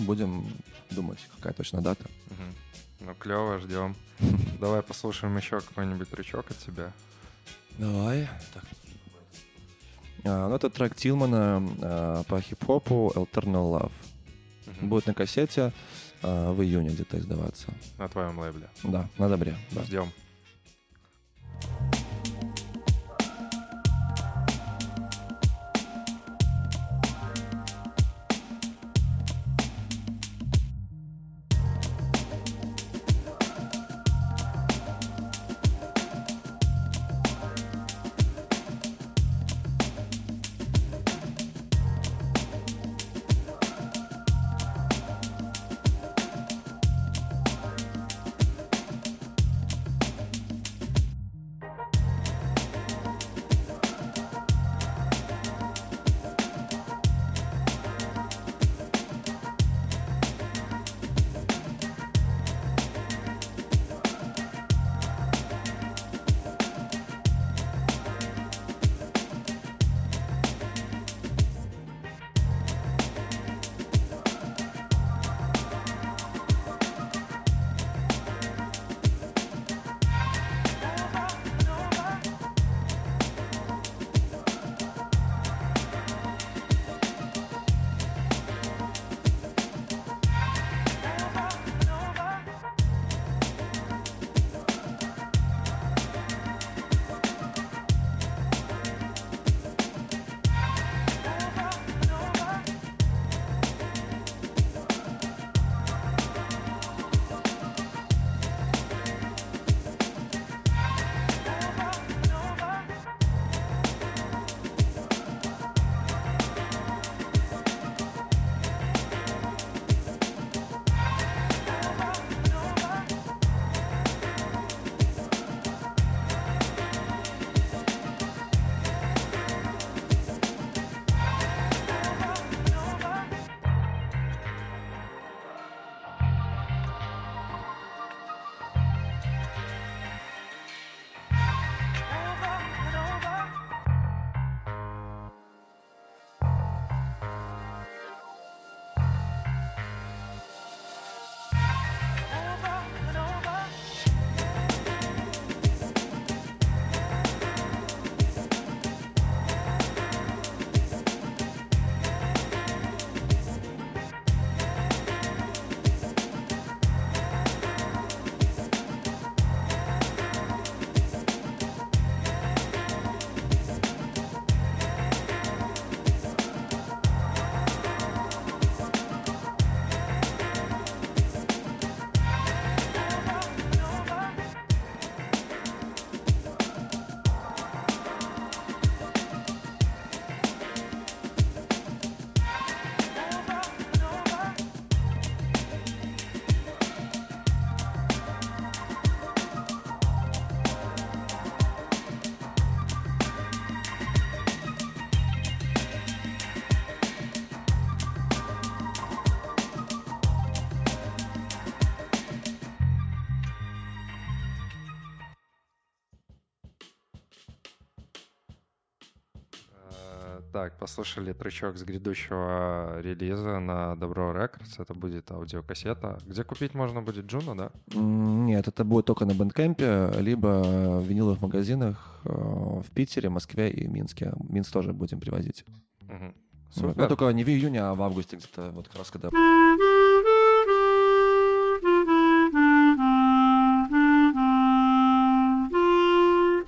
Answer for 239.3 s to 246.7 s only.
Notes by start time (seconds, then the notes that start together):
239.32 E4
239.77 G4
240.23 A4
240.65 G4
241.82 F4
242.04 E4
242.50 D4
242.96 C4
243.89 D4
244.32 C4
245.70 F4